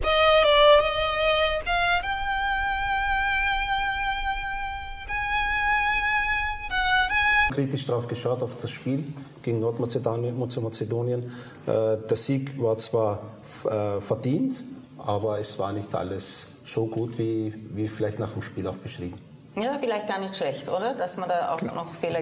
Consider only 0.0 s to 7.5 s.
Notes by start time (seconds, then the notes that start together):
0.03 D#5
0.43 D5
0.79 D#5
1.66 F5
2.02 G5
5.08 G#5
6.69 F#5
7.09 G#5